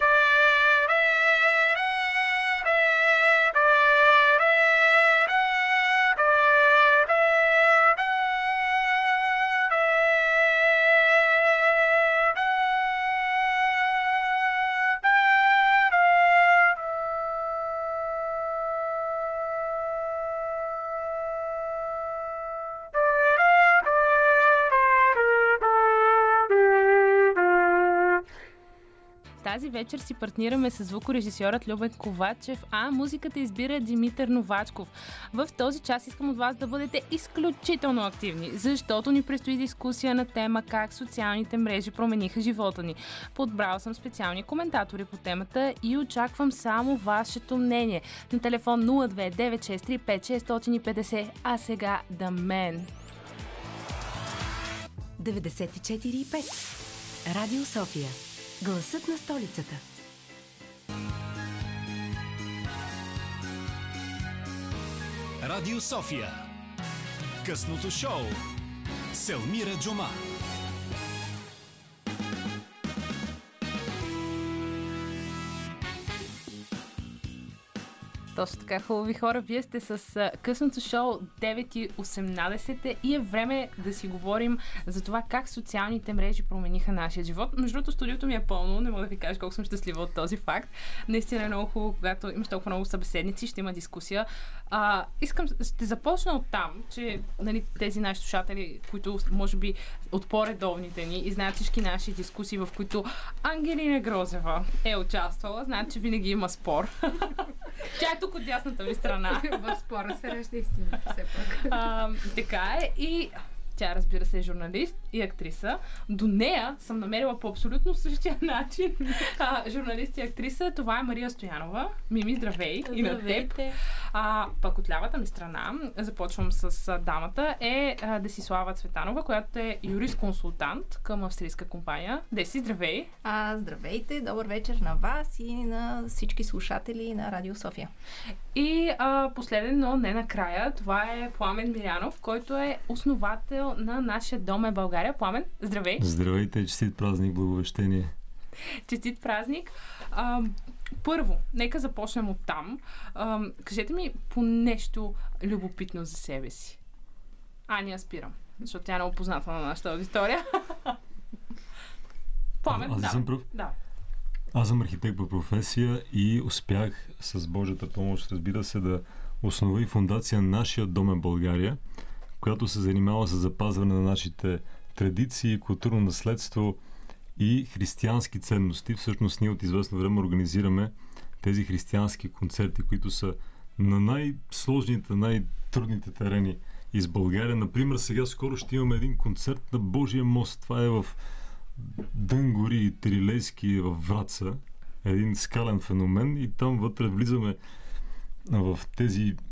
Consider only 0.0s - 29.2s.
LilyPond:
\new Staff \with { instrumentName = "trumpet" } { \time 4/4 \tempo 4 = 68 d''4 e''4 fis''4 e''4 | d''4 e''4 fis''4 d''4 | e''4 fis''2 e''4~ | e''2 fis''2~ |
fis''4 g''4 f''4 e''4~ | e''1~ | e''2 d''8 f''8 d''4 | c''8 ais'8 a'4 g'4 f'4 | }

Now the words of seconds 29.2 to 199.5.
Тази вечер си партнираме с звукорежисьорът Любен Ковачев, а музиката избира Димитър Новачков. В този час искам от вас да бъдете изключително активни, защото ни предстои дискусия на тема как социалните мрежи промениха живота ни. Подбрал съм специални коментатори по темата и очаквам само вашето мнение. На телефон 029635650, а сега да мен. 94,5. Радио София. Гласът на столицата. Радио София. Късното шоу. Селмира Джума. Точно така, хубави хора. Вие сте с късното шоу 9.18 и е време да си говорим за това как социалните мрежи промениха нашия живот. Между другото, студиото ми е пълно. Не мога да ви кажа колко съм щастлива от този факт. Наистина е много хубаво, когато имаш толкова много събеседници, ще има дискусия. А, искам, ще започна от там, че нали, тези наши слушатели, които може би от по-редовните ни и знаят всички наши дискусии, в които Ангелина Грозева е участвала, знаят, че винаги има спор. Е тук от дясната ви страна. В спора се режда истината, все пак. А, така е. И тя, разбира се, е журналист и актриса. До нея съм намерила по абсолютно същия начин а, журналист и актриса. Това е Мария Стоянова. Мими, здравей! И на теб. Здравейте. А, пък от лявата ми страна, започвам с а, дамата, е а, Десислава Цветанова, която е юрист-консултант към австрийска компания. Деси, здравей! А, здравейте, добър вечер на вас и на всички слушатели на Радио София. И а, последен, но не накрая, това е Пламен Милянов, който е основател на нашия дом е България. Пламен, здравей! Здравейте, честит празник, благовещение. Честит празник! А, първо, нека започнем от там. А, кажете ми по нещо любопитно за себе си. Ани, аз спирам, защото тя е много позната на нашата аудитория. Пламен, Аз ли да. съм пръв? Да. Аз съм архитект по професия и успях с Божията помощ, разбира се, да основа и фундация Нашия дом е България, която се занимава с запазване на нашите традиции, културно наследство и християнски ценности. Всъщност ние от известно време организираме тези християнски концерти, които са на най-сложните, най-трудните терени из България. Например, сега скоро ще имаме един концерт на Божия мост. Това е в Дънгори и Трилейски в Враца. Един скален феномен и там вътре влизаме в тези